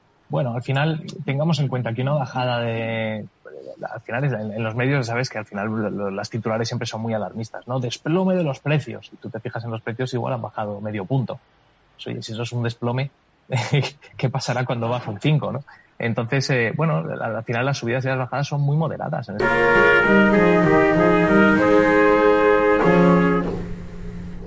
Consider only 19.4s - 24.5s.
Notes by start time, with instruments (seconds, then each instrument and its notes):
19.40 double bass A#3, cello F4, trumpet A#4, flute C#5
19.73 double bass G#3
20.04 double bass G3, cello D#4, flute D#5
20.32 double bass F3, trumpet G#4
20.63 double bass D#3, trumpet G4
20.94 double bass F3, trumpet G#4
21.26 double bass G3, trumpet A#4
21.57 double bass G#3, trumpet G#4, flute C5
22.80 double bass F3, cello C#4, flute C#5